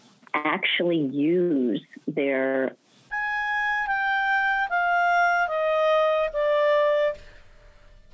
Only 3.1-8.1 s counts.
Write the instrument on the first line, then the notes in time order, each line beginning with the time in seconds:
clarinet
3.10 G#5
3.87 G5
4.69 F5
5.48 D#5
6.32 D5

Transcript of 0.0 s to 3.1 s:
actually use their